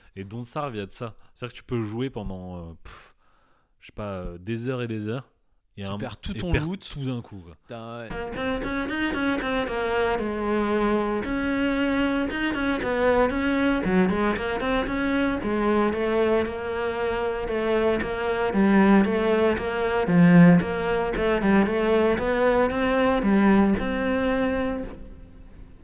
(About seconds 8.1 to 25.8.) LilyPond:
\new Staff \with { instrumentName = "cello" } { \time 4/4 \tempo 4 = 115 ais8 c'8 cis'8 dis'8 cis'8 c'8 ais4 | gis2 cis'2 | dis'8 cis'8 b4 cis'4 fis8 gis8 | ais8 c'8 cis'4 gis4 a4 |
ais2 a4 ais4 | g4 a4 ais4 f4 | ais4 a8 g8 a4 b4 | c'4 g4 c'2 | }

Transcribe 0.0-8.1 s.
Et Don't Starve, il de ça. C'est-à-dire que tu peux jouer pendant, euh, je sais pas, euh, des heures et des heures. Et Tu un- perds tout ton loot. tout d'un coup. quoi.